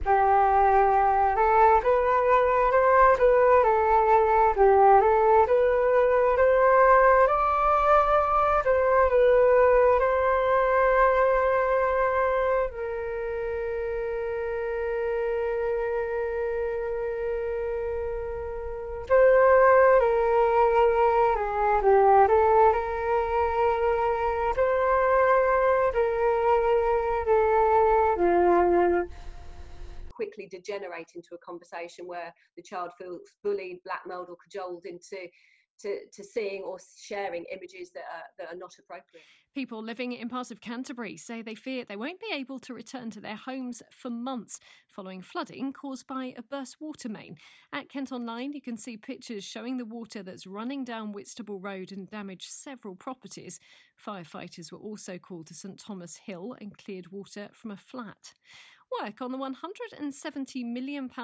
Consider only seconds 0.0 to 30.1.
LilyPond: \new Staff \with { instrumentName = "flute" } { \time 4/4 \tempo 4 = 66 g'4. a'8 b'4 c''8 b'8 | a'4 g'8 a'8 b'4 c''4 | d''4. c''8 b'4 c''4~ | c''2 ais'2~ |
ais'1~ | ais'4 c''4 ais'4. gis'8 | g'8 a'8 ais'2 c''4~ | c''8 ais'4. a'4 f'4 | }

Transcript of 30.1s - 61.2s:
quickly degenerate into a conversation where the child feels bullied, blackmailed, or cajoled into to, to seeing or sharing images that are, that are not appropriate. People living in parts of Canterbury say they fear they won't be able to return to their homes for months following flooding caused by a burst water main. At Kent Online, you can see pictures showing the water that's running down Whitstable Road and damaged several properties. Firefighters were also called to St Thomas Hill and cleared water from a flat. Work on the £170 million